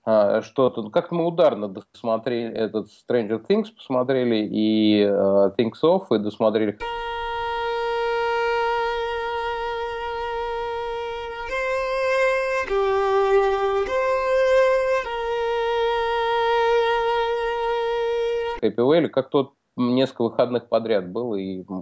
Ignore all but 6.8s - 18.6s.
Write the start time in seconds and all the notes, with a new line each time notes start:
6.80 A#4
11.49 C5
12.68 G4
13.87 C5
15.04 A#4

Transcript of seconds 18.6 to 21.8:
Happy Valley. Как-то вот несколько выходных подряд было, и